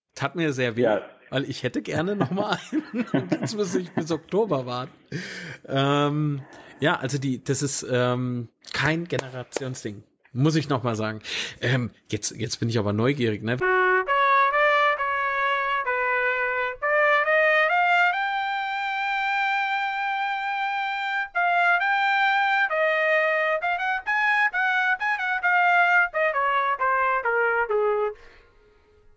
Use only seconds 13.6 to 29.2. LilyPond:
\new Staff \with { instrumentName = "trumpet" } { \time 4/4 \tempo 4 = 132 fis'4 cis''4 d''4 cis''4~ | cis''4 b'2 d''4 | dis''4 f''4 g''2~ | g''1~ |
g''4 f''4 g''2 | dis''2 f''8 fis''8 gis''4 | fis''4 gis''8 fis''8 f''4. dis''8 | cis''4 c''4 ais'4 gis'4 | }